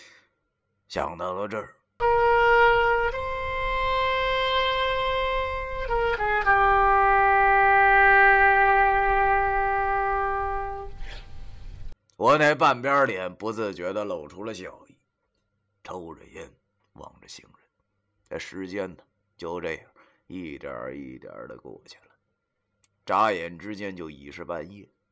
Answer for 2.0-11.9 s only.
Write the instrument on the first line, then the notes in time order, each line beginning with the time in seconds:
oboe
2.00 A#4
3.12 C5
5.88 A#4
6.18 G#4
6.44 G4